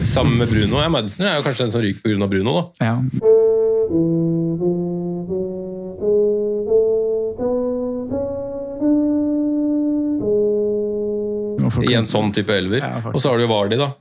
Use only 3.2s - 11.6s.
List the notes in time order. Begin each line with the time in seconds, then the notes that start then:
3.21 A3
3.89 E3
4.59 F3
5.28 F#3
6.00 G#3
6.66 A3
7.39 B3
8.10 C#4
8.79 D4
10.20 G#3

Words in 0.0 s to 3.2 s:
Sammen med Bruno. Ja, Madison er jo kanskje den som ryker pga. Bruno, da. Ja,